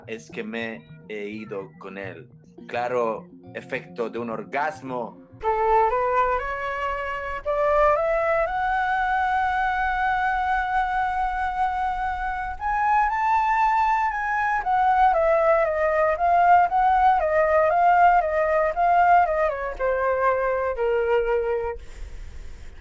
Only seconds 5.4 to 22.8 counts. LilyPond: \new Staff \with { instrumentName = "flute" } { \time 4/4 \tempo 4 = 117 a'4 b'4 cis''2 | d''4 e''4 fis''2~ | fis''1~ | fis''2 gis''4 a''4~ |
a''4 gis''4 fis''4 e''4 | dis''4 f''4 fis''4 dis''4 | f''4 dis''4 f''4 dis''8 cis''8 | c''2 ais'2 | }